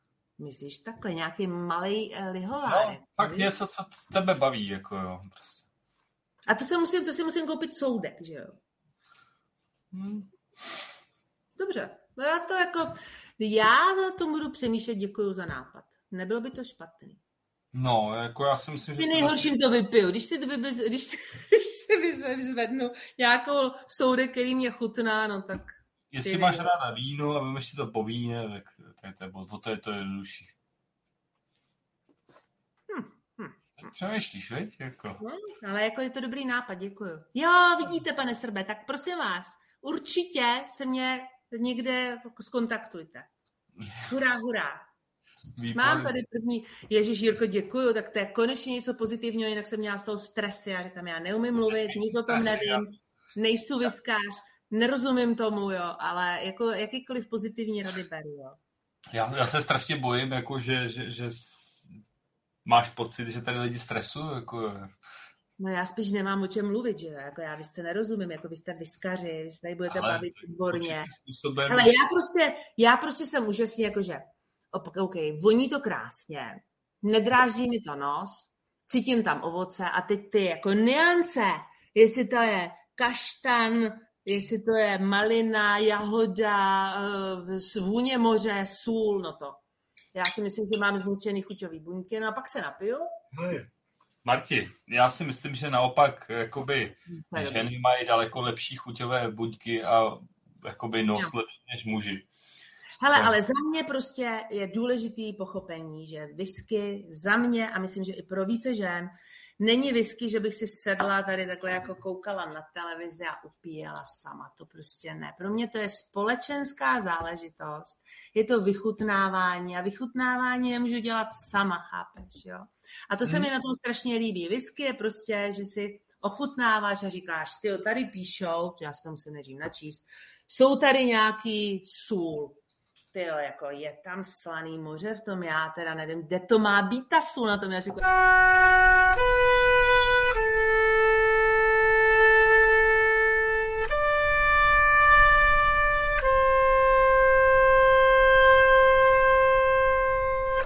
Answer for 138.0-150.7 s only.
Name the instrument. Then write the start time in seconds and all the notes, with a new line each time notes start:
oboe
138.00 F#4
139.16 B4
140.34 A4
143.89 D5
146.21 C5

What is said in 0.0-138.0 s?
Myslíš takhle, nějaký malý eh, lihovár? No, fakt něco, co tebe baví, jako jo, prostě. A to, se musím, to si musím koupit soudek, že jo? Hmm. Dobře, no já to jako, já na tom budu přemýšlet, děkuji za nápad. Nebylo by to špatný. No, jako já si myslím, že... Ty nejhorším to vypiju. Když si, vybez, když, když si vyzvednu nějakou soudek, který mě chutná, no tak... Jestli máš ráda víno a vymeš si to po víně, tak to je, to, to, to je to jednodušší. Hm, hm. Přemýšlíš, veď? Jako. No, ale jako je to dobrý nápad, děkuju. Jo, vidíte, pane Srbe, tak prosím vás, určitě se mě někde skontaktujte. Hurá, hurá. Výborný. Mám tady první, Ježíš Jirko, děkuju, tak to je konečně něco pozitivního, jinak jsem měla z toho stresy, já říkám, já neumím mluvit, nic o tom nevím, nejsou vyskář, nerozumím tomu, jo, ale jako jakýkoliv pozitivní rady beru, jo. Já, já se strašně bojím, jako že, že, že máš pocit, že tady lidi stresují, jako... No já spíš nemám o čem mluvit, že jako já vy jste nerozumím, jako vy jste vyskaři, vy se tady budete ale bavit výborně. Ale já prostě, já prostě jsem úžasný, jakože OK, voní to krásně, nedráždí mi to nos, cítím tam ovoce a teď ty jako niance, jestli to je kaštan, jestli to je malina, jahoda, eh, vůně moře, sůl, no to. Já si myslím, že mám zničený chuťový buňky, no a pak se napiju. Marti, já si myslím, že naopak jakoby ženy mají daleko lepší chuťové buňky a jakoby nos no. lepší než muži. Hele, ale za mě prostě je důležitý pochopení, že whisky za mě, a myslím, že i pro více žen, není whisky, že bych si sedla tady takhle jako koukala na televizi a upíjela sama. To prostě ne. Pro mě to je společenská záležitost. Je to vychutnávání a vychutnávání nemůžu dělat sama, chápeš, jo? A to se mi hmm. na tom strašně líbí. Whisky je prostě, že si ochutnáváš a říkáš, ty tady píšou, já si to musím nejdřív načíst, jsou tady nějaký sůl, jo, jako je tam slaný moře v tom, já teda nevím, kde to má být ta sůl na tom jazyku.